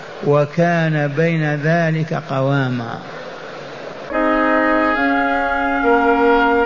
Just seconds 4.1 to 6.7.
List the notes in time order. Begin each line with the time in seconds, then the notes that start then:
4.10 C4 D#4 G#4 D#5
4.95 C#4 F5
5.82 A#3 A#4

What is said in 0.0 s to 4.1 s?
وكان بين ذلك قواما.